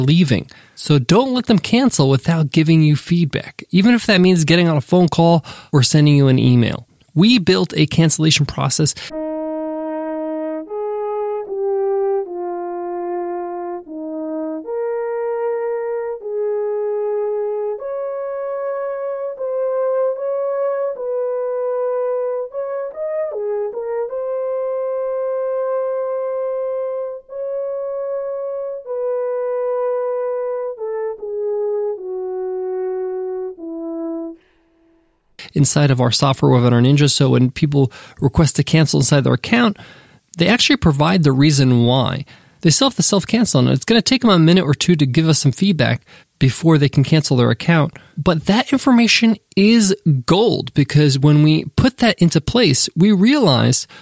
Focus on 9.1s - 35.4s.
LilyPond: \new Staff \with { instrumentName = "horn" } { \time 4/4 \tempo 4 = 76 dis'2 gis'4 g'4 | f'2 dis'4 ais'4~ | ais'4 gis'2 cis''4~ | cis''4 c''4 cis''4 b'4~ |
b'4 cis''8 dis''8 gis'8 ais'8 c''4~ | c''2. cis''4~ | cis''4 b'2~ b'8 a'8 | gis'4 fis'2 e'4 | }